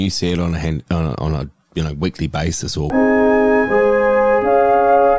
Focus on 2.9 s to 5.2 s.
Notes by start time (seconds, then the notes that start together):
2.90 C4 D#4 G#4 G#5
3.67 G#3 G#4 C5
4.42 C#4 C#5 F5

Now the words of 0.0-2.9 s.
You see it on a hand, on a, on a you know weekly basis or